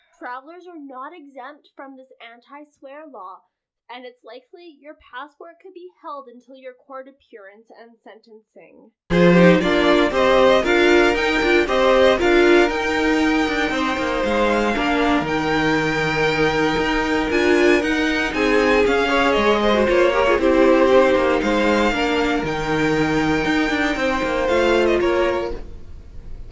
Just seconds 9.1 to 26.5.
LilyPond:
<<
  \new Staff \with { instrumentName = "violin" } { \time 4/4 \tempo 4 = 117 c''4 d''4 dis''4 f''4 | g''4 dis''4 f''4 g''4~ | g''2 f''2 | g''1 |
gis''4 fis''4 gis''4 f''4 | dis''4 cis''4 c''2 | f''2 g''2~ | g''2 f''8. dis''16 cis''4 | }
  \new Staff \with { instrumentName = "violin" } { \time 4/4 gis'8 g'8 f'4 c''4 ais'4~ | ais'4 c''4 ais'2~ | ais'4 c''2 ais'4~ | ais'1~ |
ais'2 gis'4. cis''8~ | cis''8 c''4 ais'16 gis'16 g'2 | c''4 ais'2.~ | ais'4 c''2 ais'4 | }
  \new Staff \with { instrumentName = "viola" } { \time 4/4 f'8 dis'8 d'4 g'4 f'4 | dis'8 f'8 g'4 f'4 dis'4~ | dis'2. d'4 | dis'1 |
f'4 dis'2 cis'8 gis'8~ | gis'8. fis'16 f'8 g'16 f'16 e'4 dis'4~ | dis'4 d'4 dis'2~ | dis'2 f'2 | }
  \new Staff \with { instrumentName = "cello" } { \time 4/4 f4 ais4 c'4 d'4 | dis'8 d'8 c'4 d'4 dis'4~ | dis'8 d'8 c'8 ais8 gis4 ais4 | dis2. dis'4 |
d'4 dis'4 c'4 cis'4 | gis4 ais4 c'4. ais8 | gis4 ais4 dis2 | dis'8 d'8 c'8 ais8 a4 ais4 | }
>>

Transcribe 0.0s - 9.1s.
Travelers are not exempt from this anti swear law, and it's likely your passport could be held until your court appearance and sentencing.